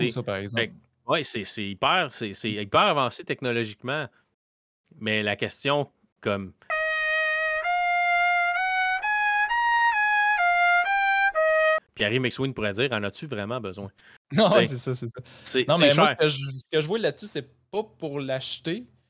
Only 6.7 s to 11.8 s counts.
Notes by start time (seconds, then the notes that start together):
6.70 D#5
7.63 F5
8.53 F#5
9.02 G#5
9.49 A#5
9.92 G#5
10.38 F5
10.85 G5
11.34 D#5